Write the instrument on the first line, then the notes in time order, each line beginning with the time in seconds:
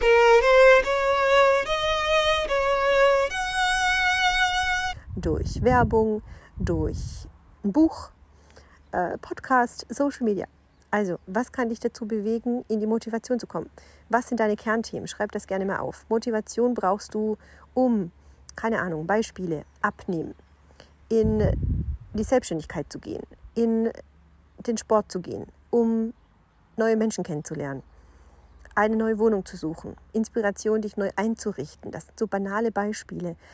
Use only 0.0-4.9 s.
violin
0.01 A#4
0.41 C5
0.84 C#5
1.65 D#5
2.48 C#5
3.30 F#5